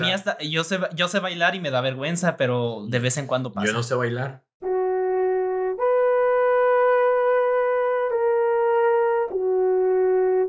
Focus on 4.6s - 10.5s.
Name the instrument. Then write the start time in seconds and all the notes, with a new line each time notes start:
horn
4.62 F#4
5.78 B4
8.10 A#4
9.31 F#4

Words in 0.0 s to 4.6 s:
mí hasta, yo sé, yo sé bailar y me da vergüenza, pero de vez en cuando pasa. Yo no sé bailar.